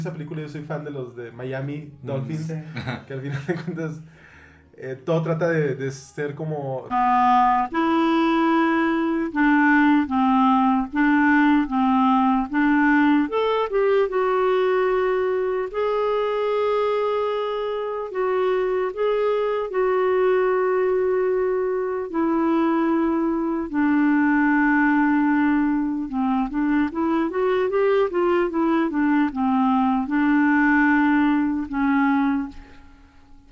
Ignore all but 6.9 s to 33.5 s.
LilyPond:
\new Staff \with { instrumentName = "clarinet" } { \time 4/4 \tempo 4 = 75 b4 e'2 d'4 | c'4 d'4 c'4 d'4 | a'8 g'8 fis'2 gis'4~ | gis'2 fis'4 gis'4 |
fis'2. e'4~ | e'4 d'2. | c'8 d'8 e'8 fis'8 g'8 f'8 e'8 d'8 | c'4 d'2 cis'4 | }